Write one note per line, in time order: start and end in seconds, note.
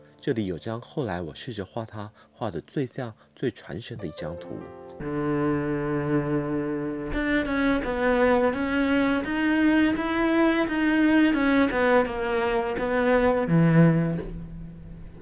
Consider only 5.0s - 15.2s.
5.00 7.12 D3
7.13 7.45 D4
7.45 7.81 C#4
7.84 8.53 B3
8.53 9.24 C#4
9.24 9.94 D#4
9.96 10.67 E4
10.67 11.34 D#4
11.34 11.69 C#4
11.71 12.05 B3
12.05 12.76 A#3
12.78 13.47 B3
13.47 14.18 E3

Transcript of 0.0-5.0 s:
这里有张后来我试着画他画得最像、最传神的一张图。